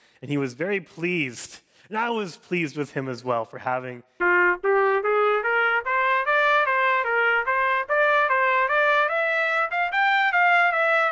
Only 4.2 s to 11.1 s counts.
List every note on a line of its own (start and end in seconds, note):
4.20 4.60 F4
4.63 5.03 G4
5.03 5.43 G#4
5.43 5.84 A#4
5.85 6.25 C5
6.25 6.66 D5
6.66 7.04 C5
7.04 7.45 A#4
7.46 7.87 C5
7.88 8.29 D5
8.29 8.68 C5
8.68 9.08 D5
9.08 9.70 E5
9.71 9.91 F5
9.92 10.32 G5
10.32 10.72 F5
10.72 11.11 E5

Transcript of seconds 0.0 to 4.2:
and he was very pleased. And I was pleased with him as well for having